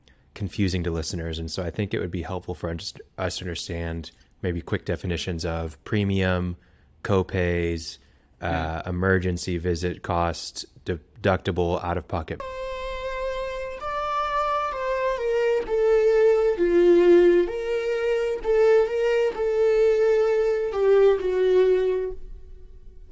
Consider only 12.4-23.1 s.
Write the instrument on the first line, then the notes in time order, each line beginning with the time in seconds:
viola
12.40 C5
13.80 D5
14.72 C5
15.17 A#4
15.66 A4
16.57 F4
17.47 A#4
18.44 A4
18.87 A#4
19.34 A4
20.72 G4
21.19 F#4